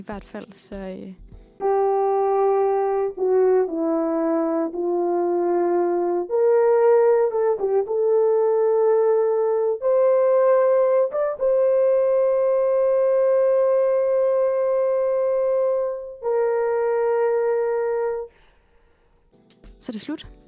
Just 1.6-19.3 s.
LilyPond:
\new Staff \with { instrumentName = "horn" } { \time 4/4 \tempo 4 = 115 g'2. fis'4 | e'2 f'2~ | f'4 ais'2 a'8 g'8 | a'2.~ a'8. c''16~ |
c''2~ c''16 d''8 c''4~ c''16~ | c''1~ | c''1 | ais'1 | }